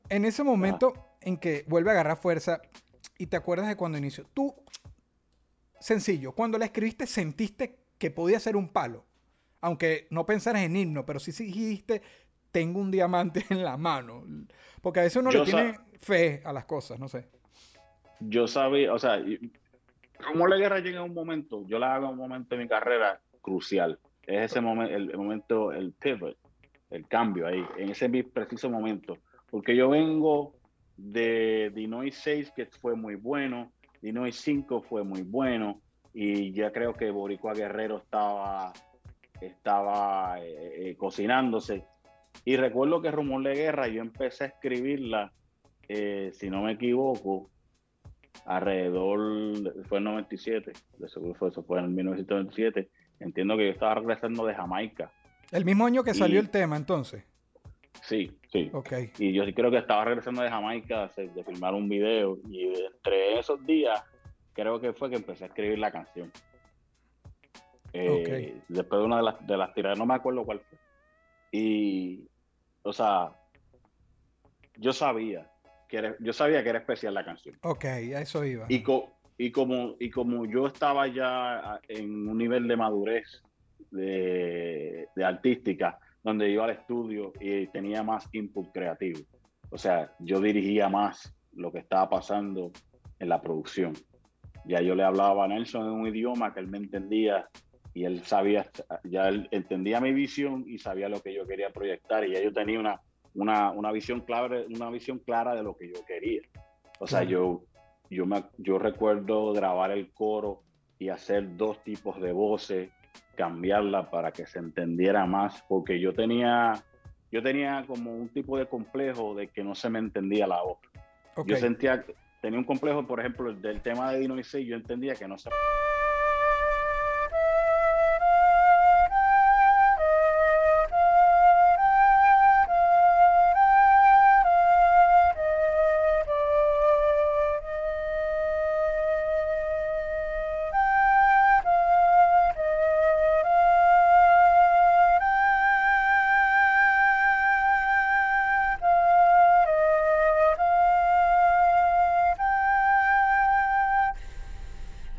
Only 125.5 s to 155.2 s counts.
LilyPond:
\new Staff \with { instrumentName = "flute" } { \time 4/4 \tempo 4 = 67 d''2 e''4 f''4 | g''4 dis''4 f''4 g''4 | f''4 g''4 f''4 dis''4 | d''4. dis''2~ dis''8~ |
dis''4 g''4 f''4 dis''4 | f''2 g''2~ | g''2 f''4 dis''4 | f''2 g''2 | }